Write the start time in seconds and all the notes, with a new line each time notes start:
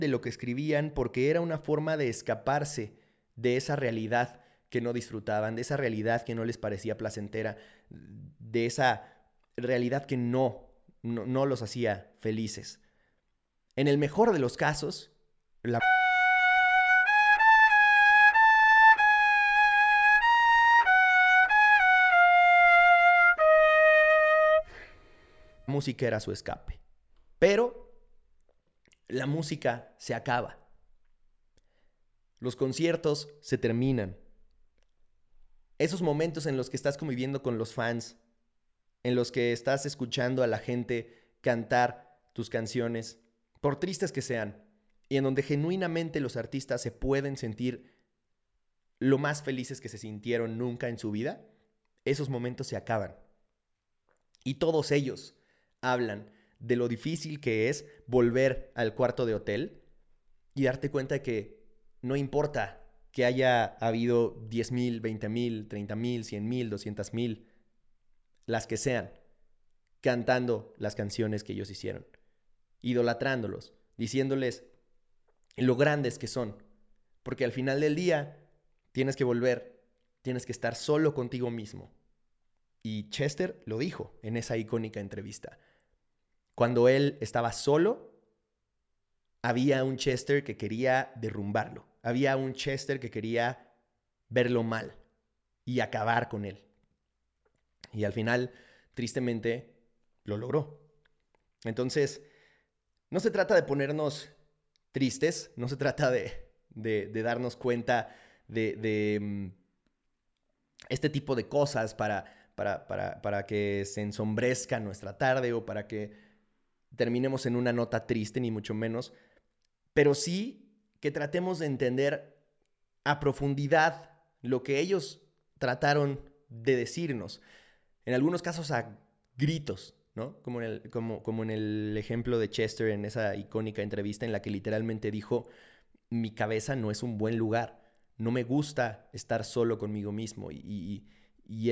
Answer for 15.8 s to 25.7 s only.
15.80 F#5
17.05 G#5
17.38 A5
17.69 G#5
18.33 A5
18.97 G#5
20.21 A#5
20.85 F#5
21.48 G#5
21.79 F#5
22.11 F5
23.38 D#5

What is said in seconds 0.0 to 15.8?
de lo que escribían porque era una forma de escaparse de esa realidad que no disfrutaban, de esa realidad que no les parecía placentera, de esa realidad que no, no, los hacía felices. En el mejor de los casos, la